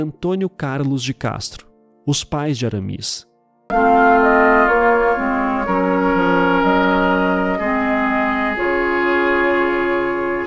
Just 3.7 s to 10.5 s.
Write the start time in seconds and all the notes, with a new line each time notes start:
3.70 A3 C4 F4 F5
4.22 D#5
4.67 A#3 C#5
5.16 G#3 C4
5.66 F#3 C#4 A#4
6.14 F3
6.62 F#3 D#5
7.58 G#3 C4 G#4
8.56 C#3 F4 C#5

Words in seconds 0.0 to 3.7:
Antônio Carlos de Castro, os pais de Aramis.